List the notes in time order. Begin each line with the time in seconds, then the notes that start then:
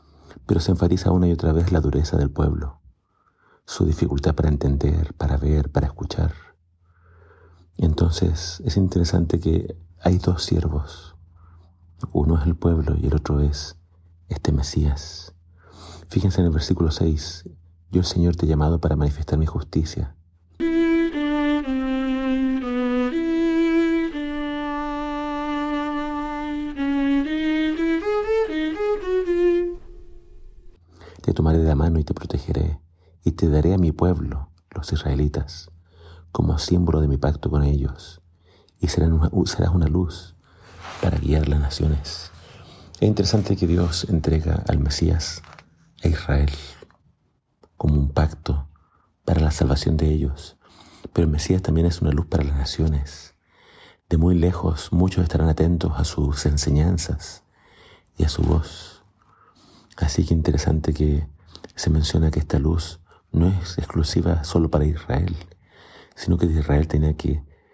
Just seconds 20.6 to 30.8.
20.60 E4
21.14 D4
21.63 C4
22.61 B3
23.11 E4
24.12 D4
26.75 C#4
27.25 D#4
27.77 E4
28.01 G#4
28.25 A4
28.48 D#4
28.75 G#4
29.02 F#4
29.25 F4